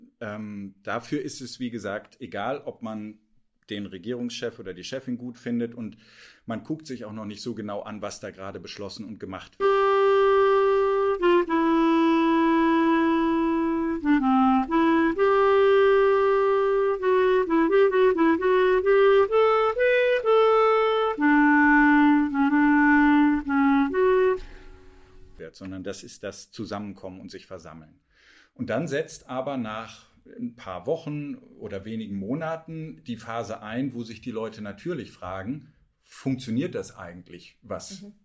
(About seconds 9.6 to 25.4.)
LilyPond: \new Staff \with { instrumentName = "clarinet" } { \time 4/4 \tempo 4 = 130 g'2.~ g'8 f'8 | e'1~ | e'4. d'8 c'4 e'4 | g'1 |
fis'4 e'8 g'8 fis'8 e'8 fis'4 | g'4 a'4 b'4 a'4~ | a'4 d'2~ d'8 cis'8 | d'2 cis'4 fis'4 | }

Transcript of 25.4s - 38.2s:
wird, sondern das ist das Zusammenkommen und sich versammeln. Und dann setzt aber nach ein paar Wochen oder wenigen Monaten die Phase ein, wo sich die Leute natürlich fragen, funktioniert das eigentlich, was mhm.